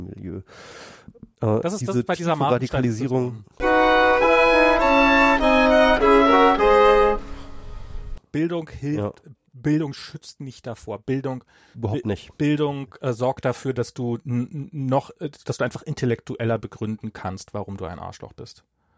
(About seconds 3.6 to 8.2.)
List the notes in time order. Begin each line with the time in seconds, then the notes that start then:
3.60 D#4 F#4 B4 F#5
4.19 E4 G#5
4.52 D#4
4.78 C#4 C#5 A5
5.39 C4 D#4 D#5 G#5
5.69 F#5
5.98 C#4 E4 G#4 E5
6.25 A#4
6.31 F#4
6.57 G#3 G#4 C5 D#5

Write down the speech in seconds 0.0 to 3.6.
Milieu. Äh, das ist, das ist bei dieser Radikalisierung.